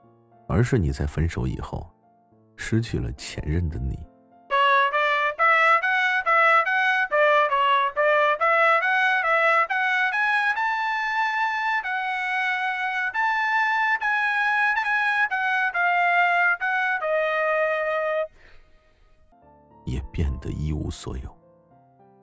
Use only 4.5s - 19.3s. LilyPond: \new Staff \with { instrumentName = "trumpet" } { \time 4/4 \tempo 4 = 139 cis''4 d''4 e''4 fis''4 | e''4 fis''4 d''4 cis''4 | d''4 e''4 fis''4 e''4 | fis''4 gis''4 a''2~ |
a''4 fis''2. | a''2 gis''4.~ gis''16 a''16 | gis''4 fis''4 f''2 | fis''4 dis''2. | }